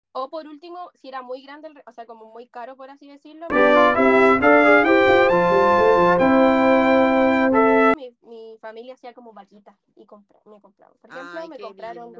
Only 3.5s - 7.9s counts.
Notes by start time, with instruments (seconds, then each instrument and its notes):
3.50 tuba B3, horn D4, trombone G4, trumpet D5
3.75 trombone F4
3.94 tuba C4, trombone E4, horn G4, trumpet E5
4.40 tuba D4, trombone A4, horn D5, trumpet F5
4.64 trombone G#4
4.82 tuba E4, trombone G4, horn C5, trumpet G5
5.07 tuba F4
5.29 tuba F3, trombone F4, trumpet A5
5.49 tuba G3
5.78 tuba A3
5.96 tuba F3
6.18 tuba C4, trombone E4, trumpet G5
7.52 trombone A4, trumpet E5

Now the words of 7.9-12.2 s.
mi, mi familia hacía como vaquitas y compra, me compraban. Por ejemplo, Ay, me compraron lindo.